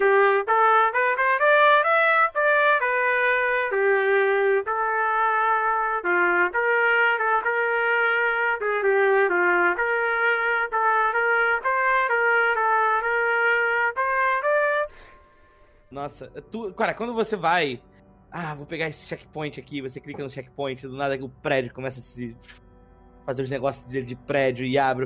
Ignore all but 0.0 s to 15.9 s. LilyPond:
\new Staff \with { instrumentName = "trumpet" } { \time 4/4 \tempo 4 = 129 g'4 a'4 b'8 c''8 d''4 | e''4 d''4 b'2 | g'2 a'2~ | a'4 f'4 ais'4. a'8 |
ais'2~ ais'8 gis'8 g'4 | f'4 ais'2 a'4 | ais'4 c''4 ais'4 a'4 | ais'2 c''4 d''4 | }